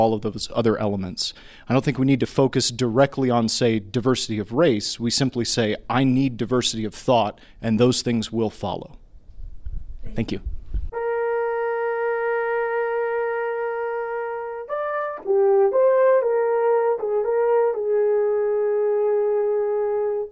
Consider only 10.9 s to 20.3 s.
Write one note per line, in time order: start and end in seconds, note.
10.92 14.68 A#4
14.68 15.19 D5
15.25 15.72 G4
15.72 16.22 C5
16.22 16.98 A#4
16.99 17.24 G#4
17.24 17.74 A#4
17.74 20.28 G#4